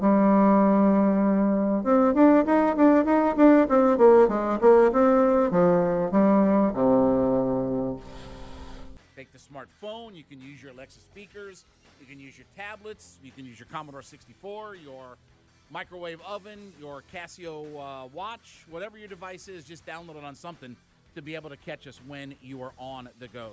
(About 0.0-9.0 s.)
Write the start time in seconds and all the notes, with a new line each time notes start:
0.00 G3
1.83 C4
2.14 D4
2.45 D#4
2.76 D4
3.04 D#4
3.36 D4
3.68 C4
3.97 A#3
4.28 G#3
4.60 A#3
4.92 C4
5.50 F3
6.11 G3
6.73 C3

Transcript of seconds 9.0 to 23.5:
Take the smartphone. You can use your Alexa speakers. You can use your tablets. You can use your Commodore 64, your microwave oven, your Casio uh, watch, whatever your device is, just download it on something to be able to catch us when you are on the go.